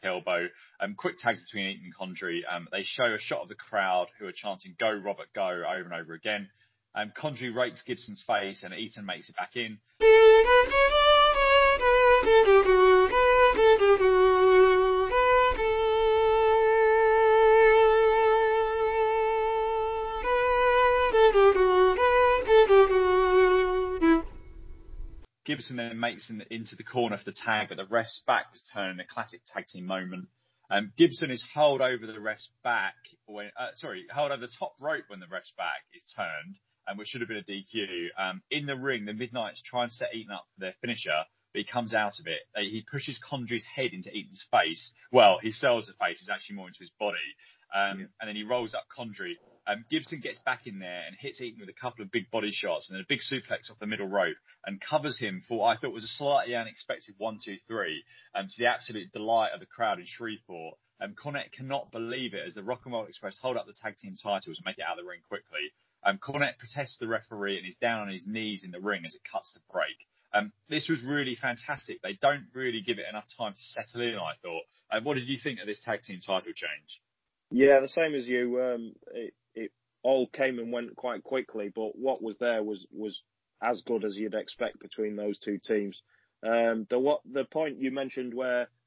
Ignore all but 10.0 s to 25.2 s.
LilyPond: \new Staff \with { instrumentName = "violin" } { \time 4/4 \tempo 4 = 135 a'4 b'8 cis''8 d''4 cis''4 | b'4 a'8 g'8 fis'4 b'4 | a'8 g'8 fis'2~ fis'8 b'8~ | b'8 a'2.~ a'8~ |
a'1~ | a'2. b'4~ | b'4 a'8 g'8 fis'4 b'4 | a'8 g'8 fis'2~ fis'8 e'8 | }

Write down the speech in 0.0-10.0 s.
elbow. Um, quick tags between Eaton and Condrey. Um, they show a shot of the crowd who are chanting "Go Robert, go" over and over again. Um, Condrey rakes Gibson's face and Eaton makes it back in.